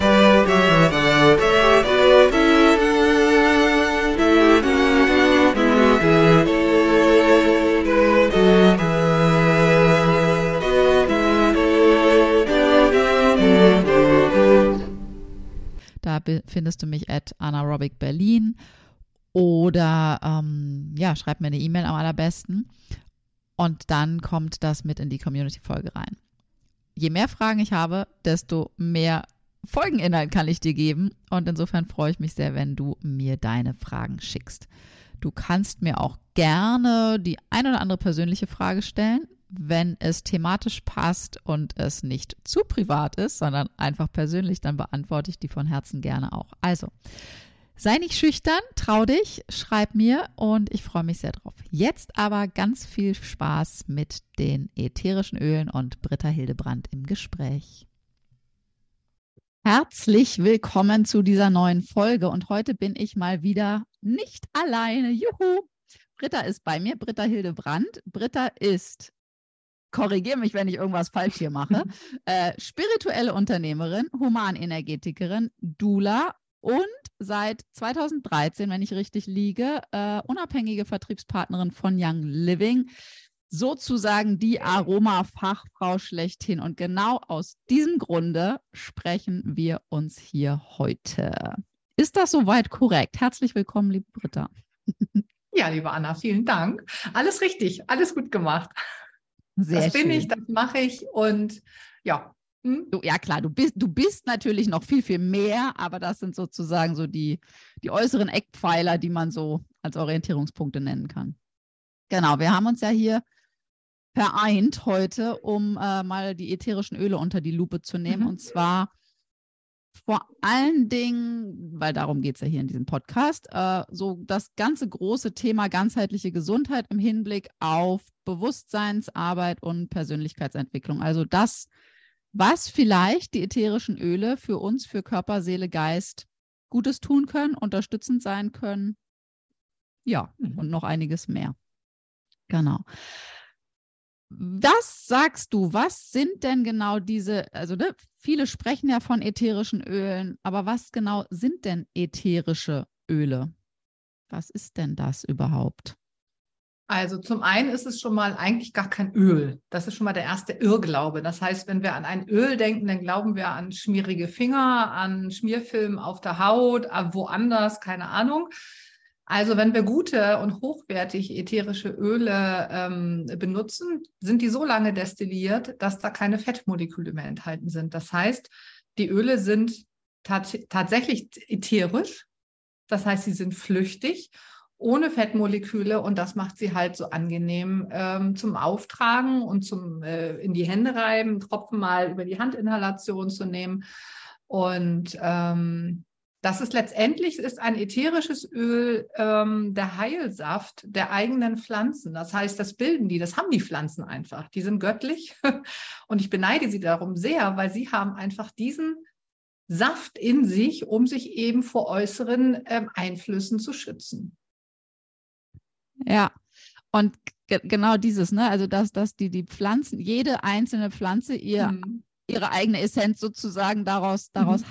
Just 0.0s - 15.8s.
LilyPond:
<<
  \new Staff \with { instrumentName = "violin" } { \time 4/4 \tempo 4 = 130 d''4 e''4 fis''4 e''4 | d''4 e''4 fis''2~ | fis''4 e''4 fis''2 | e''2 cis''2~ |
cis''4 b'4 dis''4 e''4~ | e''2. dis''4 | e''4 cis''2 d''4 | e''4 d''4 c''4 b'4 | }
  \new Staff \with { instrumentName = "violin" } { \time 4/4 b'4 cis''4 d''4 cis''4 | b'4 a'2.~ | a'4. g'8 fis'2 | e'8 fis'8 gis'4 a'2~ |
a'4 b'4 a'4 b'4~ | b'1~ | b'4 a'2 g'4~ | g'4 a'4 g'8 fis'8 g'4 | }
  \new Staff \with { instrumentName = "viola" } { \time 4/4 g'2 a'4. g'8 | fis'4 e'4 d'2~ | d'4 e'4 cis'4 d'4 | b4 e'2.~ |
e'2 fis'4 gis'4~ | gis'2. fis'4 | e'2. d'4 | c'4. a8 d'2 | }
  \new Staff \with { instrumentName = "cello" } { \time 4/4 g4 fis8 e8 d4 a4 | b4 cis'4 d'2~ | d'4 a4 ais4 b4 | gis4 e4 a2~ |
a4 gis4 fis4 e4~ | e2. b4 | gis4 a2 b4 | c'4 fis4 d4 g4 | }
>>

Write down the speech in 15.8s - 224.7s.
da findest du mich at anaerobicberlin oder ähm, ja, schreib mir eine E-Mail am allerbesten und dann kommt das mit in die Community-Folge rein. Je mehr Fragen ich habe, desto mehr Folgeninhalt kann ich dir geben und insofern freue ich mich sehr, wenn du mir deine Fragen schickst. Du kannst mir auch gerne die ein oder andere persönliche Frage stellen wenn es thematisch passt und es nicht zu privat ist, sondern einfach persönlich, dann beantworte ich die von Herzen gerne auch. Also, sei nicht schüchtern, trau dich, schreib mir und ich freue mich sehr drauf. Jetzt aber ganz viel Spaß mit den ätherischen Ölen und Britta Hildebrand im Gespräch. Herzlich willkommen zu dieser neuen Folge und heute bin ich mal wieder nicht alleine. Juhu! Britta ist bei mir, Britta Hildebrand. Britta ist korrigiere mich, wenn ich irgendwas falsch hier mache, äh, spirituelle Unternehmerin, Humanenergetikerin, Dula und seit 2013, wenn ich richtig liege, äh, unabhängige Vertriebspartnerin von Young Living, sozusagen die Aroma-Fachfrau schlechthin. Und genau aus diesem Grunde sprechen wir uns hier heute. Ist das soweit korrekt? Herzlich willkommen, liebe Britta. Ja, liebe Anna, vielen Dank. Alles richtig, alles gut gemacht. Sehr das bin schön. ich, das mache ich und ja. Hm? Du, ja klar, du bist, du bist natürlich noch viel, viel mehr, aber das sind sozusagen so die, die äußeren Eckpfeiler, die man so als Orientierungspunkte nennen kann. Genau, wir haben uns ja hier vereint heute, um äh, mal die ätherischen Öle unter die Lupe zu nehmen. Mhm. Und zwar vor allen Dingen, weil darum geht es ja hier in diesem Podcast, äh, so das ganze große Thema ganzheitliche Gesundheit im Hinblick auf Bewusstseinsarbeit und Persönlichkeitsentwicklung. Also das, was vielleicht die ätherischen Öle für uns, für Körper, Seele, Geist Gutes tun können, unterstützend sein können. Ja, mhm. und noch einiges mehr. Genau. Was sagst du? Was sind denn genau diese, also ne, viele sprechen ja von ätherischen Ölen, aber was genau sind denn ätherische Öle? Was ist denn das überhaupt? Also zum einen ist es schon mal eigentlich gar kein Öl. Das ist schon mal der erste Irrglaube. Das heißt, wenn wir an ein Öl denken, dann glauben wir an schmierige Finger, an Schmierfilm auf der Haut, woanders, keine Ahnung. Also wenn wir gute und hochwertig ätherische Öle ähm, benutzen, sind die so lange destilliert, dass da keine Fettmoleküle mehr enthalten sind. Das heißt, die Öle sind tat tatsächlich ätherisch. Das heißt, sie sind flüchtig ohne Fettmoleküle und das macht sie halt so angenehm ähm, zum Auftragen und zum äh, in die Hände reiben, Tropfen mal über die Handinhalation zu nehmen. Und ähm, das ist letztendlich ist ein ätherisches Öl ähm, der Heilsaft der eigenen Pflanzen. Das heißt, das bilden die, das haben die Pflanzen einfach. Die sind göttlich und ich beneide sie darum sehr, weil sie haben einfach diesen Saft in sich, um sich eben vor äußeren ähm, Einflüssen zu schützen. Ja, und ge genau dieses, ne, also dass, dass die, die Pflanzen, jede einzelne Pflanze ihr, mhm. ihre eigene Essenz sozusagen daraus, daraus mhm.